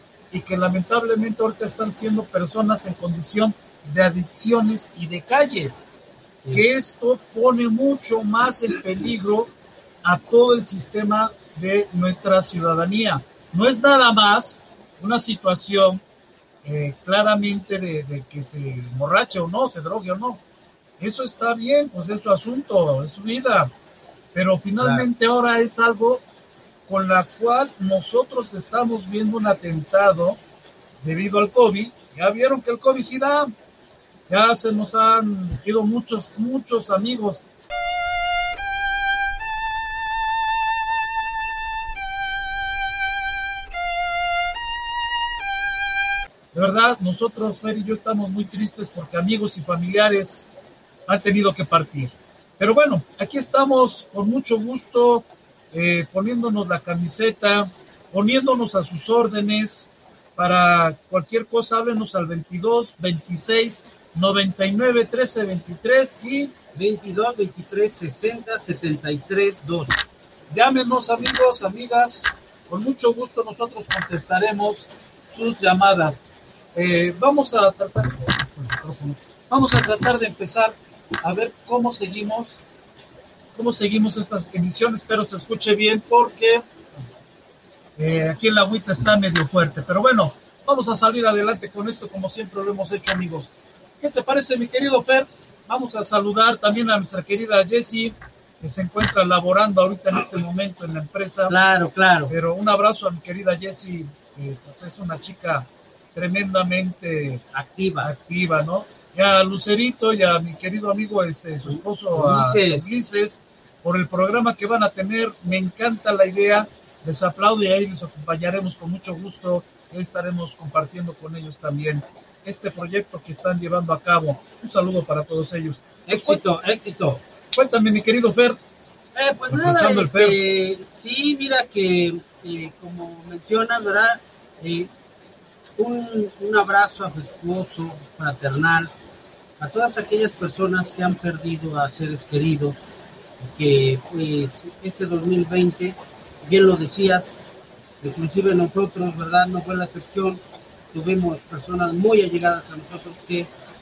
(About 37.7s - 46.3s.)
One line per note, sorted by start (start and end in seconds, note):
37.70 38.56 F5
38.56 39.39 G5
39.39 41.95 A5
41.95 43.66 G5
43.73 44.54 F5
44.54 45.39 A#5
45.39 46.25 G5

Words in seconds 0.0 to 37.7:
y que lamentablemente ahorita están siendo personas en condición de adicciones y de calle. Que esto pone mucho más en peligro a todo el sistema de nuestra ciudadanía. No es nada más una situación eh, claramente de, de que se emborrache o no, se drogue o no. Eso está bien, pues es su asunto, es su vida. Pero finalmente ahora es algo con la cual nosotros estamos viendo un atentado debido al COVID. Ya vieron que el COVID sí da. Ya se nos han ido muchos, muchos amigos